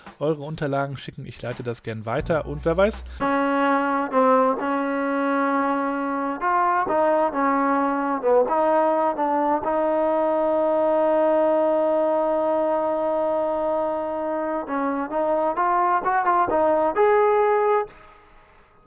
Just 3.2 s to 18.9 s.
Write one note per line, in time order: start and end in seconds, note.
3.20 4.11 C#4
4.11 4.57 C4
4.59 6.40 C#4
6.40 6.86 F4
6.88 7.32 D#4
7.32 8.21 C#4
8.21 8.44 B3
8.48 9.16 D#4
9.16 9.61 D4
9.64 14.66 D#4
14.66 15.10 C#4
15.10 15.55 D#4
15.56 16.01 F4
16.04 16.25 F#4
16.25 16.48 F4
16.50 16.95 D#4
16.95 17.86 G#4